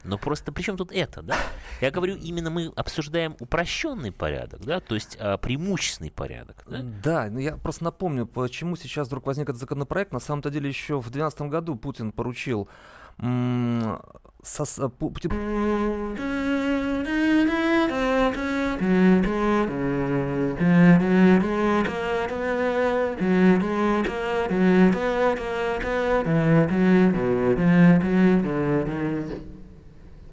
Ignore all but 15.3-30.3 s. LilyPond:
\new Staff \with { instrumentName = "cello" } { \time 4/4 \tempo 4 = 137 gis2 cis'2 | dis'4 e'4 c'4 cis'4 | fis4 gis4 cis2 | f4 fis4 gis4 ais4 |
b2 fis4 gis4 | ais4 fis4 b4 ais4 | b4 e4 fis4 b,4 | f4 fis4 d4 dis4 | }